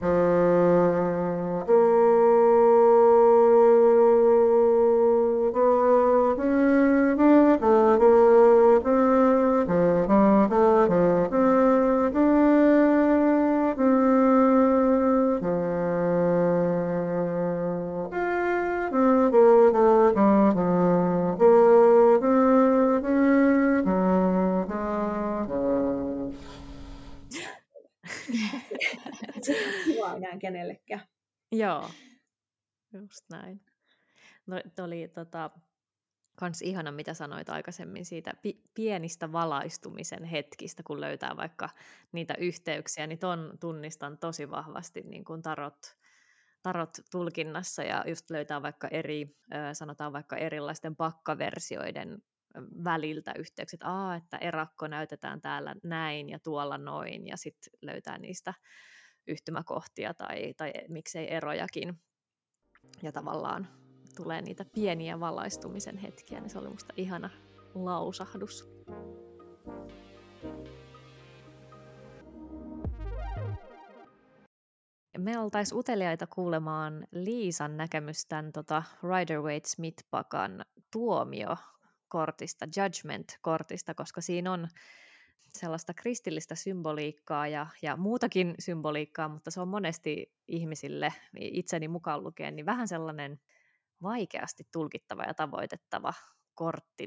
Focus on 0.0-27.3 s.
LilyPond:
\new Staff \with { instrumentName = "bassoon" } { \time 4/4 \tempo 4 = 73 f2 ais2~ | ais2~ ais8. b4 cis'16~ | cis'8. d'8 a8 ais4 c'4 f16~ | f16 g8 a8 f8 c'4 d'4~ d'16~ |
d'8. c'2 f4~ f16~ | f2 f'4 c'8 ais8 | a8 g8 f4 ais4 c'4 | cis'4 fis4 gis4 cis4 | }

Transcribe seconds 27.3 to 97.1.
sääntöjä. Se ei ole enää kenellekään. Joo, just näin. No, oli tota, kans ihana, mitä sanoit aikaisemmin siitä pi- pienistä valaistumisen hetkistä, kun löytää vaikka niitä yhteyksiä, niin ton tunnistan tosi vahvasti niin kuin tarot, tarot tulkinnassa ja just löytää vaikka eri, sanotaan vaikka erilaisten pakkaversioiden väliltä yhteykset, Aa, että erakko näytetään täällä näin ja tuolla noin, ja sitten löytää niistä yhtymäkohtia tai, tai miksei erojakin. Ja tavallaan tulee niitä pieniä valaistumisen hetkiä, niin se oli musta ihana lausahdus. Me oltaisiin uteliaita kuulemaan Liisan näkemystän tota Rider-Waite-Smith-pakan tuomiokortista, judgment-kortista, koska siinä on sellaista kristillistä symboliikkaa ja, ja muutakin symboliikkaa, mutta se on monesti ihmisille, itseni mukaan lukien, niin vähän sellainen vaikeasti tulkittava ja tavoitettava kortti,